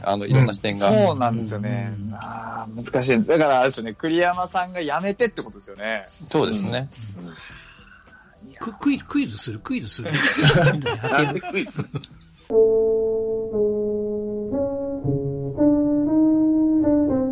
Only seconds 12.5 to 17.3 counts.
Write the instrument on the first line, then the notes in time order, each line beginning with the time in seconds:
tuba
12.50 A3
13.51 G#3
14.51 C#4
15.04 C#3
15.57 D4
16.06 D#4
16.83 D4
17.09 C4